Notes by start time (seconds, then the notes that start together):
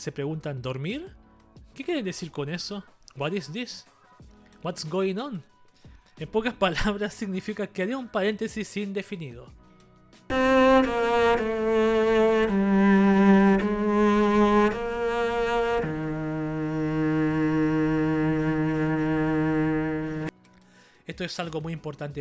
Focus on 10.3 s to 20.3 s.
10.30 C4
10.84 A#3
11.38 A3
12.48 G3
13.60 G#3
14.71 A#3
15.83 D#3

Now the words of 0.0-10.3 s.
se preguntan, ¿dormir? ¿Qué quieren decir con eso? What is this? What's going on? En pocas palabras significa que haré un paréntesis indefinido.